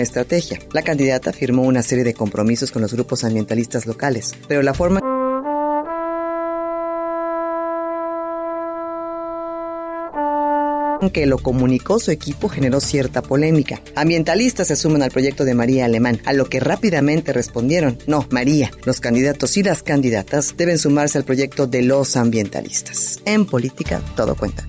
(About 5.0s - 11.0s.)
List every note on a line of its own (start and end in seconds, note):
5.00 5.42 C4
5.42 5.84 D4
5.84 10.13 E4
10.14 11.00 D4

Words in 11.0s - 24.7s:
en que lo comunicó su equipo generó cierta polémica. Ambientalistas se suman al proyecto de María Alemán, a lo que rápidamente respondieron, no, María, los candidatos y las candidatas deben sumarse al proyecto de los ambientalistas. En política, todo cuenta.